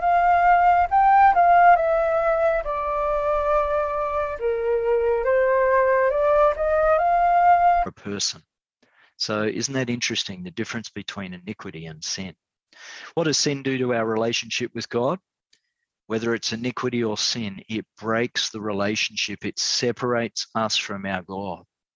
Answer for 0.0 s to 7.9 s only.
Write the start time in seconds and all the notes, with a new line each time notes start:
0.00 F5
0.90 G5
1.34 F5
1.76 E5
2.64 D5
4.39 A#4
5.24 C5
6.10 D5
6.56 D#5
6.98 F5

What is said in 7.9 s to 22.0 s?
a person. So, isn't that interesting? The difference between iniquity and sin. What does sin do to our relationship with God? Whether it's iniquity or sin, it breaks the relationship, it separates us from our God.